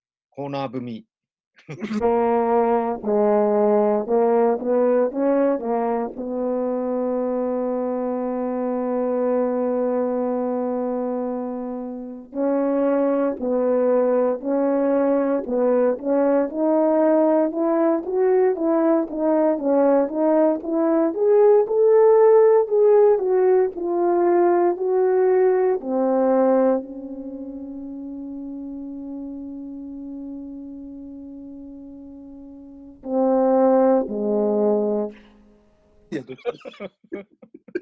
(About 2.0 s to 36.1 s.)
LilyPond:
\new Staff \with { instrumentName = "horn" } { \time 4/4 \tempo 4 = 58 ais4 gis4 ais8 b8 cis'8 ais8 | b1~ | b2 cis'4 b4 | cis'4 b8 cis'8 dis'4 e'8 fis'8 |
e'8 dis'8 cis'8 dis'8 e'8 gis'8 a'4 | gis'8 fis'8 f'4 fis'4 c'4 | cis'1~ | cis'2 c'4 gis4 | }